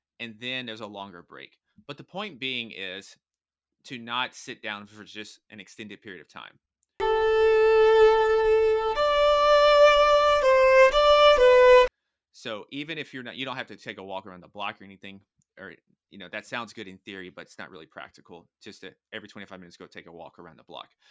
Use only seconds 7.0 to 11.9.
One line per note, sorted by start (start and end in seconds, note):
7.00 8.95 A4
8.95 10.42 D5
10.42 10.91 C5
10.92 11.37 D5
11.37 11.86 B4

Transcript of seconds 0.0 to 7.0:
and then there's a longer break. But the point being is to not sit down for just an extended period of time.